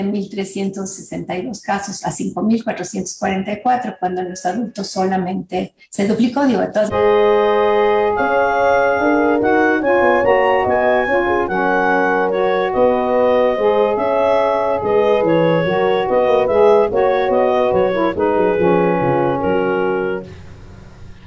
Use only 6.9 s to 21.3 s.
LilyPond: <<
  \new Staff \with { instrumentName = "clarinet" } { \time 4/4 \tempo 4 = 144 dis''2. f''4~ | f''2 fis''4 gis''4 | ais''4 gis''2 fis''4~ | fis''4 cis''4 dis''2~ |
dis''4 e''2 dis''4 | cis''2 dis''4 e''4 | cis''4 dis''4 cis''4 b'4~ | b'2 ais'2 | }
  \new Staff \with { instrumentName = "horn" } { \time 4/4 c''2. cis''4~ | cis''4 ais'2 cis''4~ | cis''4 dis''4 cis''8 gis'8 ais'4~ | ais'2 b'2 |
c''4 cis''2 b'4~ | b'4 ais'4 b'2 | cis''4. b'4 ais'8 gis'4~ | gis'4 f'4 fis'2 | }
  \new Staff \with { instrumentName = "saxophone" } { \time 4/4 gis'1~ | gis'2 fis'4 f'4 | fis'2 f'4 cis'4~ | cis'4 fis'2. |
gis'1~ | gis'4 fis'2 gis'4 | fis'2~ fis'8 e'8 dis'4 | cis'1 | }
  \new Staff \with { instrumentName = "tuba" } { \time 4/4 gis2. cis'4~ | cis'4 d'4 dis'4 cis'8 b8 | ais4 b4 cis'4 fis4~ | fis2 b2 |
gis4 cis'2 gis4 | e4 fis4 b8 ais8 gis4 | ais4 b4 fis4 gis8 fis8 | f4 cis4 fis2 | }
>>